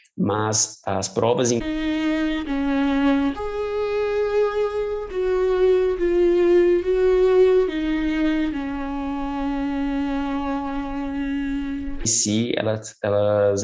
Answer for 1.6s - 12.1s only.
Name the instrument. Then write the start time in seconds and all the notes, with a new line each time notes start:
viola
1.60 D#4
2.46 C#4
3.35 G#4
5.10 F#4
5.98 F4
6.83 F#4
7.68 D#4
8.52 C#4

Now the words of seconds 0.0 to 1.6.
mas as provas em